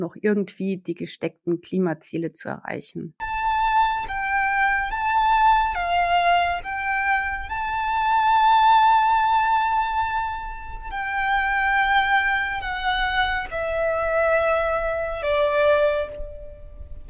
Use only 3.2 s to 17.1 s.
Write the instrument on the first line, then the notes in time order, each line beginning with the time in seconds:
violin
3.20 A5
4.08 G5
4.91 A5
5.74 F5
6.63 G5
7.48 A5
10.90 G5
12.61 F#5
13.51 E5
15.22 D5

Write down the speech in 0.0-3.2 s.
noch irgendwie die gesteckten Klimaziele zu erreichen.